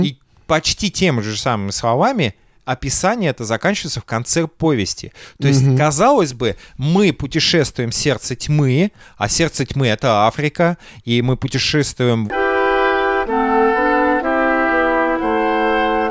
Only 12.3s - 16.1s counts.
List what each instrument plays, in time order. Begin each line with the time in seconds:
12.30 bassoon E4, clarinet G4, oboe B4, flute G5
13.26 bassoon A3, clarinet C4, oboe A4, flute F#5
13.73 bassoon B3, clarinet D4
14.20 bassoon C4, clarinet E4, oboe G4, flute E5
14.68 bassoon B3
15.18 bassoon A3, oboe C5, flute F#5